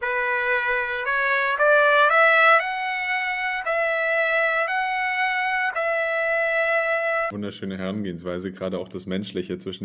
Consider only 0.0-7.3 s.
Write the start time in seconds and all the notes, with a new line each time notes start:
0.01 B4
1.05 C#5
1.58 D5
2.10 E5
2.59 F#5
3.65 E5
4.67 F#5
5.75 E5